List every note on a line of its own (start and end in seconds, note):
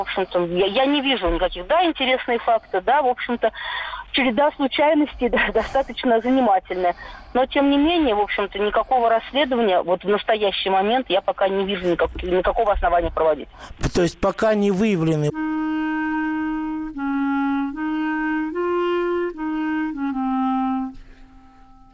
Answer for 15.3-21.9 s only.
15.30 16.90 D#4
16.94 17.72 C#4
17.72 18.51 D#4
18.51 19.31 F4
19.33 19.93 D#4
19.93 20.11 C#4
20.11 20.91 C4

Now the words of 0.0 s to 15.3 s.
в общем-то, я, я не вижу никаких. Да, интересные факты, да, в общем-то, череда случайностей да, достаточно занимательная. Но, тем не менее, в общем-то, никакого расследования вот в настоящий момент я пока не вижу никак, никакого основания проводить. То есть пока не выявлены